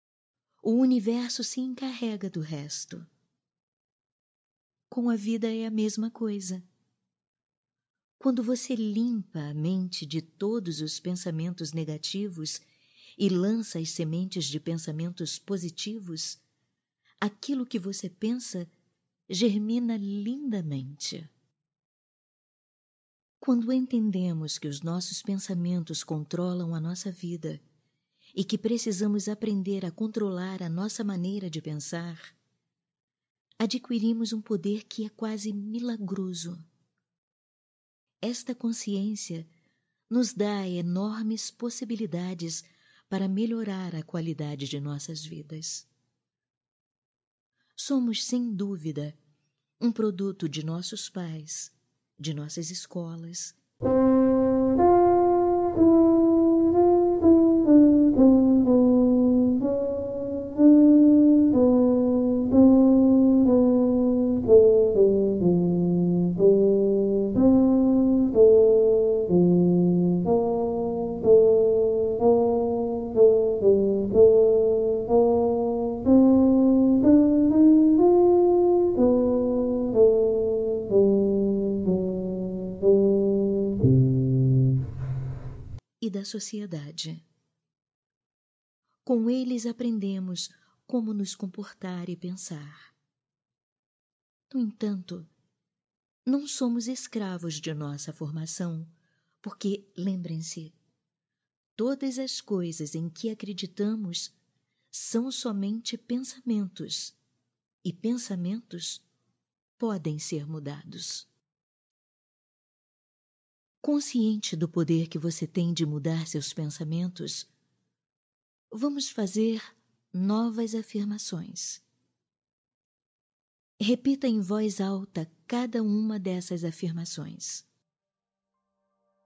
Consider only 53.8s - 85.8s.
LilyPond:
\new Staff \with { instrumentName = "tuba" } { \time 4/4 \tempo 4 = 62 c'4 f'4 e'4 f'8 e'8 | d'8 c'8 b4 cis'4 d'4 | b4 c'4 b4 a8 g8 | f4 g4 c'4 a4 |
f4 ais4 a4 ais4 | a8 g8 a4 ais4 c'4 | d'8 dis'8 f'4 b4 a4 | g4 fis4 g4 c4 | }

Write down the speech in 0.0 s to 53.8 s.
O universo se encarrega do resto com a vida é a mesma coisa. Quando você limpa a mente de todos os pensamentos negativos e lança as sementes de pensamentos positivos, aquilo que você pensa germina lindamente. Quando entendemos que os nossos pensamentos controlam a nossa vida e que precisamos aprender a controlar a nossa maneira de pensar, adquirimos um poder que é quase milagroso. Esta consciência nos dá enormes possibilidades para melhorar a qualidade de nossas vidas. Somos, sem dúvida, um produto de nossos pais, de nossas escolas